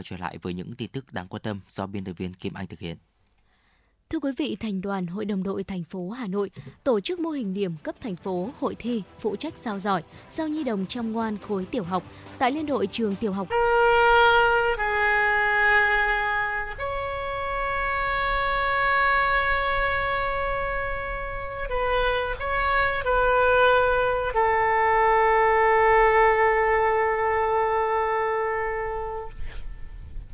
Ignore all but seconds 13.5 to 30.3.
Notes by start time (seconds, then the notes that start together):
13.50 A#4
14.77 G#4
16.78 C#5
21.69 B4
22.39 C#5
23.04 B4
24.34 A4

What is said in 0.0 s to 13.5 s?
trở lại với những tin tức đáng quan tâm do biên tập viên Kim Anh thực hiện. Thưa quý vị, Thành đoàn Hội đồng đội thành phố Hà Nội tổ chức mô hình điểm cấp thành phố hội thi phụ trách sao giỏi, sao nhi đồng chăm ngoan khối tiểu học tại Liên đội trường tiểu học